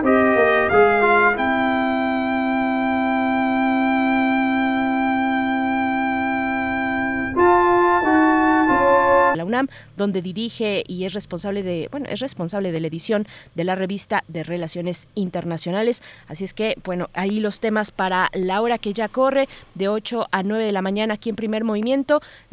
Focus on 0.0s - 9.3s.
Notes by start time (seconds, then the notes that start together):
0.00 C4 G4 C5 D#5
0.35 A#3
0.69 G#3 G#4 F5
1.01 F4
1.34 C4 E4 G5
7.35 F4 A5
8.02 D#4 F#4
8.67 C#4 F4 C#5